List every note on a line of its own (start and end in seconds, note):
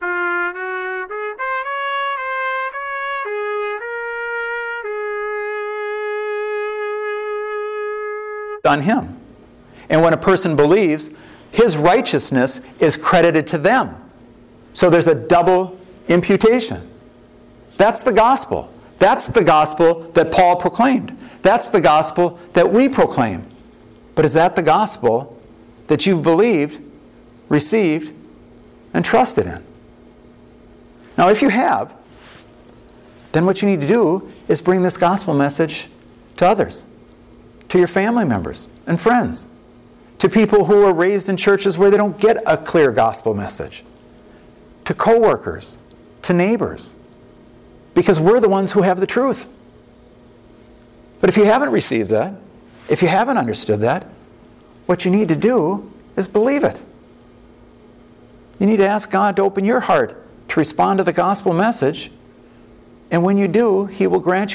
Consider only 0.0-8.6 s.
0.01 0.54 F4
0.54 1.08 F#4
1.09 1.36 G#4
1.38 1.64 C5
1.64 2.17 C#5
2.17 2.71 C5
2.72 3.25 C#5
3.25 3.79 G#4
3.80 4.83 A#4
4.83 8.62 G#4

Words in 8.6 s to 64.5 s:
on him. And when a person believes, his righteousness is credited to them. So there's a double imputation. That's the gospel. That's the gospel that Paul proclaimed. That's the gospel that we proclaim. But is that the gospel that you've believed, received, and trusted in? Now, if you have, then what you need to do is bring this gospel message to others, to your family members and friends, to people who are raised in churches where they don't get a clear gospel message, to coworkers, to neighbors, because we're the ones who have the truth. But if you haven't received that, if you haven't understood that, what you need to do is believe it. You need to ask God to open your heart to respond to the gospel message. And when you do, He will grant